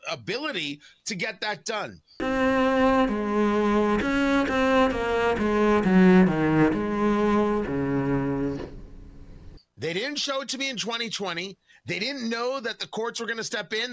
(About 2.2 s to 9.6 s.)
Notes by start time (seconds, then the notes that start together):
2.20 C4
3.08 G#3
4.01 C#4
4.48 C4
4.91 A#3
5.38 G#3
5.84 F#3
6.27 D#3
6.73 G#3
7.66 C#3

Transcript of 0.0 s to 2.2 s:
ability to get that done?